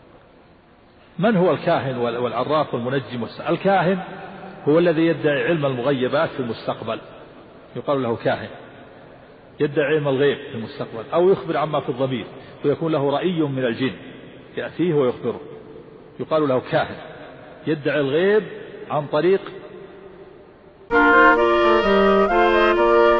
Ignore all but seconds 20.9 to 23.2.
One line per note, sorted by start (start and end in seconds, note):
20.90 21.58 A#3
20.90 21.11 D4
20.90 21.36 F4
20.90 21.12 A#4
21.11 21.34 D#4
21.11 21.35 C5
21.36 21.82 F4
21.36 22.29 A#4
21.36 21.82 D5
21.62 21.82 A3
21.82 22.28 G3
21.82 22.29 G4
21.82 22.27 D#5
22.27 22.75 A3
22.27 23.19 F4
22.27 22.75 C5
22.27 22.50 F5
22.52 22.75 D#5
22.75 23.19 A#3
22.75 23.19 A#4
22.75 23.19 D5